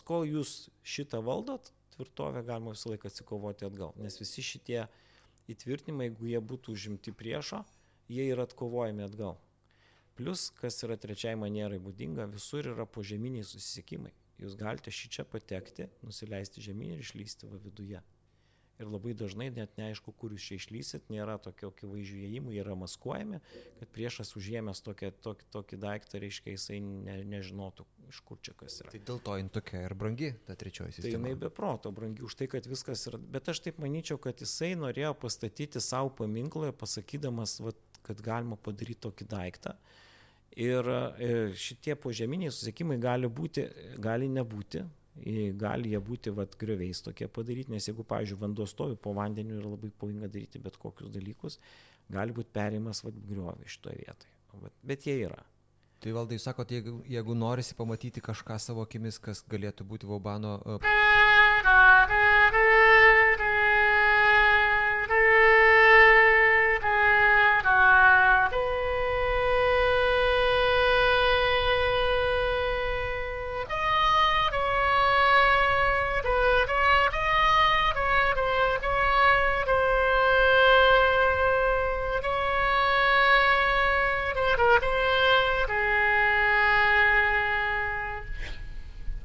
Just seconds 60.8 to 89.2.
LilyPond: \new Staff \with { instrumentName = "oboe" } { \time 4/4 \tempo 4 = 70 gis'4 fis'8 gis'8 a'4 gis'4~ | gis'4 a'2 gis'4 | fis'4 b'2.~ | b'2. dis''4 |
cis''2 b'8 cis''8 dis''4 | cis''8 c''8 cis''4 c''2~ | c''4 cis''2~ cis''8 c''16 ais'16 | c''4 gis'2. | }